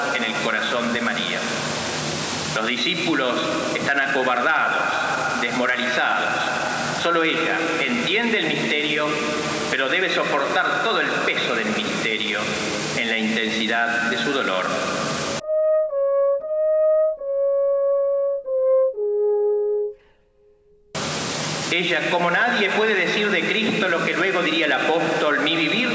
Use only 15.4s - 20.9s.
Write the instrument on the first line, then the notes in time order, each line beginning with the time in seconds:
horn
15.40 D#5
15.89 C#5
16.40 D#5
17.17 C#5
18.44 C5
18.93 G#4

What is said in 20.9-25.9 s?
Ella, como nadie, puede decir de Cristo lo que luego diría el apóstol, mi vivir